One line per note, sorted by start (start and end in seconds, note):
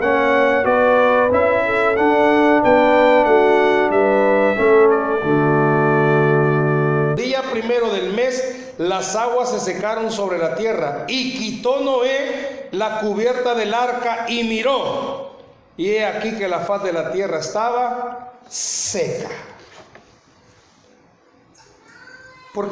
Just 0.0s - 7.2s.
0.00 0.65 A#3
0.00 0.63 C#4
0.00 0.65 C#5
0.00 0.65 F#5
0.63 1.30 B3
0.63 1.29 F#4
0.63 1.62 B4
0.63 1.30 D5
1.31 1.96 C#4
1.31 1.96 E4
1.31 1.96 E5
1.65 2.62 A4
1.96 4.55 D4
1.96 2.62 D4
1.96 2.61 F#5
2.62 3.25 B3
2.62 3.26 B4
2.62 3.24 G5
3.24 3.90 A3
3.24 3.92 F#4
3.24 3.90 F#5
3.90 4.55 G3
3.90 4.56 B4
3.90 4.89 E5
4.55 5.23 A3
4.55 5.20 C#4
4.55 5.21 A4
4.90 7.17 D5
5.22 7.17 D3
5.22 7.17 A3
5.22 7.17 F#4